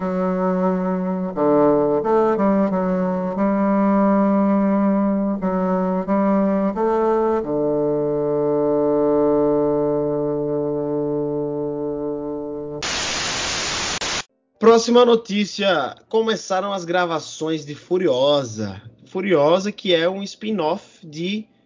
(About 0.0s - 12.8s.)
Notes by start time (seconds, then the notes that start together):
0.00 F#3
1.34 D3
2.03 A3
2.36 G3
2.70 F#3
3.35 G3
5.41 F#3
6.06 G3
6.74 A3
7.42 D3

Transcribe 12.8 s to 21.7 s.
Próxima notícia: começaram as gravações de Furiosa. Furiosa, que é um spin-off de